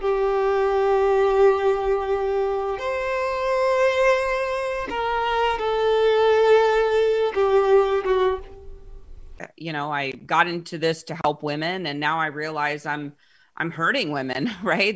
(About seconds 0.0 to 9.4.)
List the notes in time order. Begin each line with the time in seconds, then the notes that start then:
0.00 G4
2.78 C5
4.89 A#4
5.58 A4
7.34 G4
8.04 F#4